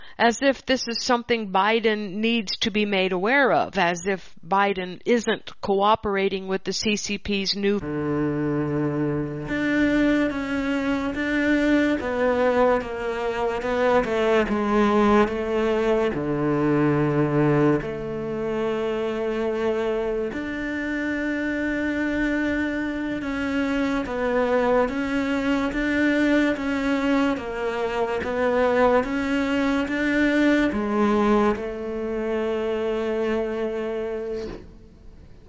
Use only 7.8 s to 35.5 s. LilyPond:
\new Staff \with { instrumentName = "cello" } { \time 4/4 \tempo 4 = 72 d2 d'4 cis'4 | d'4 b4 ais4 b8 a8 | gis4 a4 d2 | a2. d'4~ |
d'2~ d'8 cis'4 b8~ | b8 cis'4 d'4 cis'4 ais8~ | ais8 b4 cis'4 d'4 gis8~ | gis8 a2.~ a8 | }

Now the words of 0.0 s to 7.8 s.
as if this is something Biden needs to be made aware of, as if Biden isn't cooperating with the CCP's new